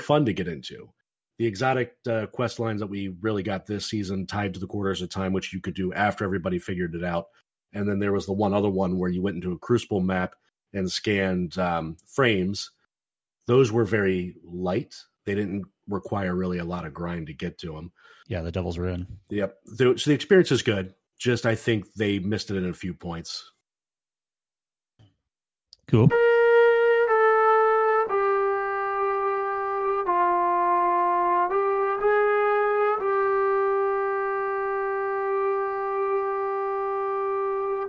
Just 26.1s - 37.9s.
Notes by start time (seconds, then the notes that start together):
26.10 A#4
27.07 A4
28.09 G4
30.06 F4
31.50 G4
32.00 G#4
32.99 G4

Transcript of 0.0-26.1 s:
fun to get into. The exotic uh, quest lines that we really got this season tied to the Corridors of Time, which you could do after everybody figured it out. And then there was the one other one where you went into a crucible map and scanned um, frames, those were very light. They didn't require really a lot of grind to get to them. Yeah, the Devil's Ruin. Yep. So the experience is good. Just I think they missed it in a few points. Cool,